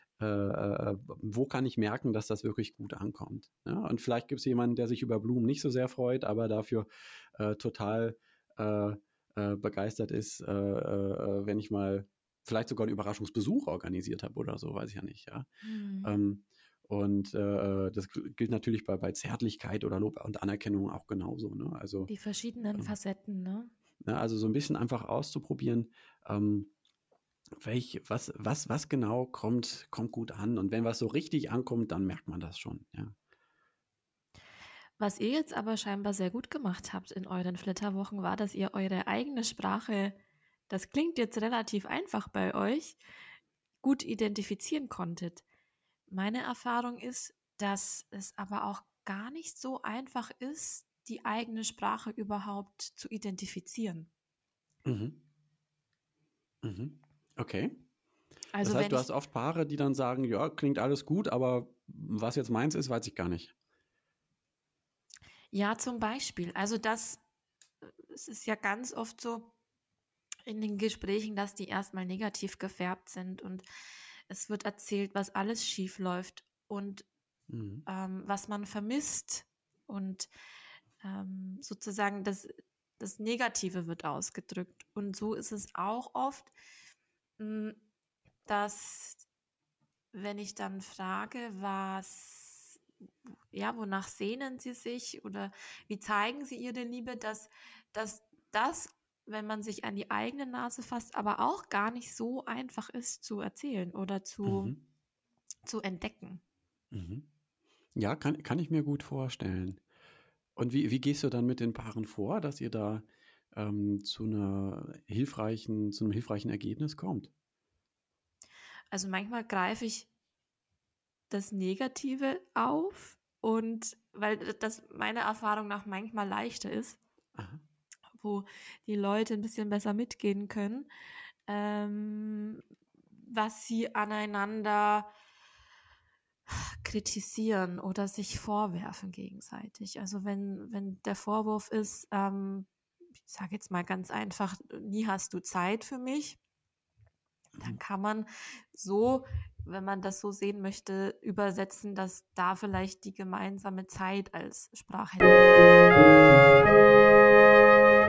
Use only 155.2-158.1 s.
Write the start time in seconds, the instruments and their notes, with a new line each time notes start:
155.20 tuba F#3, trombone G#4, horn C5, trumpet D#5
155.56 tuba F3
155.90 tuba D#3, horn C#5, trumpet F5
156.29 tuba C#3
156.63 tuba G#3, horn C5, trumpet D#5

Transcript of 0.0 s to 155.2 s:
äh, äh, wo kann ich merken, dass das wirklich gut ankommt. Ja? Und vielleicht gibt es jemanden, der sich über Blumen nicht so sehr freut, aber dafür äh, total äh, äh, begeistert ist, äh, wenn ich mal vielleicht sogar einen Überraschungsbesuch organisiert habe oder so, weiß ich ja nicht. Ja. Mhm. Ähm, und äh, das gilt natürlich bei, bei Zärtlichkeit oder Lob und Anerkennung auch genauso. Ne? Also die verschiedenen ähm, Facetten, ne? Ja, also so ein bisschen einfach auszuprobieren, ähm, welch, was, was, was genau kommt, kommt gut an. Und wenn was so richtig ankommt, dann merkt man das schon, ja. Was ihr jetzt aber scheinbar sehr gut gemacht habt in euren Flitterwochen, war, dass ihr eure eigene Sprache, das klingt jetzt relativ einfach bei euch, gut identifizieren konntet. Meine Erfahrung ist, dass es aber auch gar nicht so einfach ist, die eigene Sprache überhaupt zu identifizieren. Mhm. Mhm. Okay. Also das heißt, du hast oft Paare, die dann sagen, ja, klingt alles gut, aber was jetzt meins ist, weiß ich gar nicht. Ja, zum Beispiel. Also das, es ist ja ganz oft so in den Gesprächen, dass die erstmal negativ gefärbt sind und es wird erzählt, was alles schief läuft und mhm. ähm, was man vermisst und ähm, sozusagen das, das Negative wird ausgedrückt. Und so ist es auch oft, dass wenn ich dann frage, was, ja, wonach sehnen Sie sich oder wie zeigen Sie Ihre Liebe, dass, dass das wenn man sich an die eigene Nase fasst, aber auch gar nicht so einfach ist zu erzählen oder zu, mhm. zu entdecken. Mhm. Ja, kann, kann ich mir gut vorstellen. Und wie, wie gehst du dann mit den Paaren vor, dass ihr da ähm, zu einer hilfreichen, zu einem hilfreichen Ergebnis kommt? Also manchmal greife ich das Negative auf und weil das meiner Erfahrung nach manchmal leichter ist. Aha wo die Leute ein bisschen besser mitgehen können, ähm, was sie aneinander kritisieren oder sich vorwerfen gegenseitig. Also wenn, wenn der Vorwurf ist, ähm, ich sage jetzt mal ganz einfach, nie hast du Zeit für mich, dann kann man so, wenn man das so sehen möchte, übersetzen, dass da vielleicht die gemeinsame Zeit als Sprache